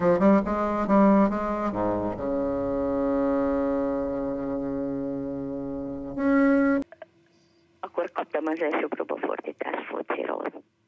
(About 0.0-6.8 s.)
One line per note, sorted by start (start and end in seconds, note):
0.00 0.19 F3
0.19 0.40 G3
0.45 0.87 G#3
0.87 1.29 G3
1.29 1.71 G#3
1.71 2.15 G#2
2.16 6.15 C#3
6.15 6.80 C#4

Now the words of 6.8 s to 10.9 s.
Akkor kaptam az első próbafordítás fociról.